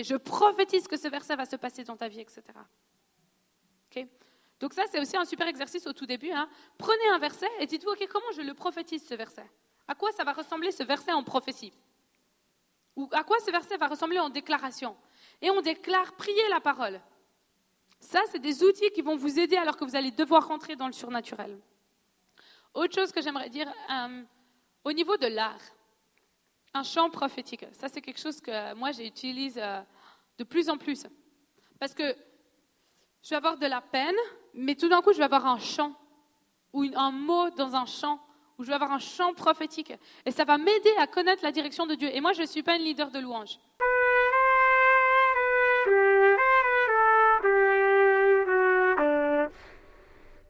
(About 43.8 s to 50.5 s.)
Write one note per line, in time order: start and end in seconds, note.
43.80 44.31 B4
44.31 45.34 C5
45.34 45.86 B4
45.86 46.37 G4
46.37 46.63 C5
46.63 46.88 B4
46.88 47.39 A4
47.43 48.46 G4
48.46 48.97 F#4
48.98 49.49 D4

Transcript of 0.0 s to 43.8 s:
Je prophétise que ce verset va se passer dans ta vie, etc. Donc ça, c'est aussi un super exercice au tout début. Hein. Prenez un verset et dites-vous, OK, comment je le prophétise, ce verset? À quoi ça va ressembler, ce verset en prophétie? Ou à quoi ce verset va ressembler en déclaration? Et on déclare, prier la parole. Ça, c'est des outils qui vont vous aider alors que vous allez devoir rentrer dans le surnaturel. Autre chose que j'aimerais dire, euh, au niveau de l'art, un chant prophétique, ça c'est quelque chose que moi j'utilise euh, de plus en plus. Parce que je vais avoir de la peine, mais tout d'un coup je vais avoir un chant, ou un mot dans un chant, ou je vais avoir un chant prophétique. Et ça va m'aider à connaître la direction de Dieu. Et moi je ne suis pas une leader de louange,